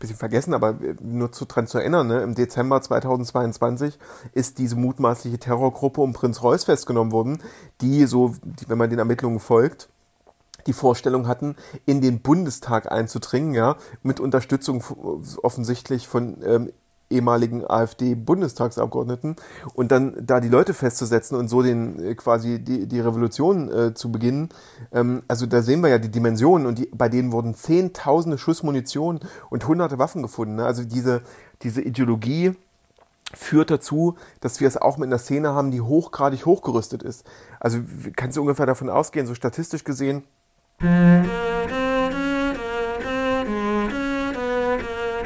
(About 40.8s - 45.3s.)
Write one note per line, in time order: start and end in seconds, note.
40.82 41.24 F3
41.24 41.69 A#3
41.69 42.12 C4
42.12 42.55 C#4
42.55 42.99 A#3
43.03 43.45 C4
43.45 43.90 G#3
43.91 44.34 C#4
44.34 44.79 B3
44.80 45.25 A#3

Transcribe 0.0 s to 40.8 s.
bisschen vergessen, aber äh, nur zu, dran zu erinnern, ne, im Dezember 2022 ist diese mutmaßliche Terrorgruppe um Prinz Reuß festgenommen worden, die so, die, wenn man den Ermittlungen folgt, die Vorstellung hatten, in den Bundestag einzudringen, ja, mit Unterstützung offensichtlich von ähm, ehemaligen AfD-Bundestagsabgeordneten und dann da die Leute festzusetzen und so den äh, quasi die, die Revolution äh, zu beginnen. Ähm, also da sehen wir ja die Dimensionen und die, bei denen wurden zehntausende Schuss Munition und hunderte Waffen gefunden. Ne? Also diese, diese Ideologie führt dazu, dass wir es auch mit einer Szene haben, die hochgradig hochgerüstet ist. Also kannst du ungefähr davon ausgehen, so statistisch gesehen,